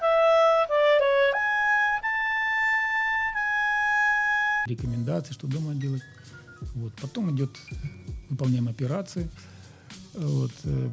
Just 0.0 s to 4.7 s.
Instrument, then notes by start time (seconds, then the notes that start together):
clarinet
0.00 E5
0.68 D5
0.99 C#5
1.33 G#5
2.02 A5
3.34 G#5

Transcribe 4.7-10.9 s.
рекомендации, что дома делать. Вот. Потом идет, выполняем операции. Вот. э,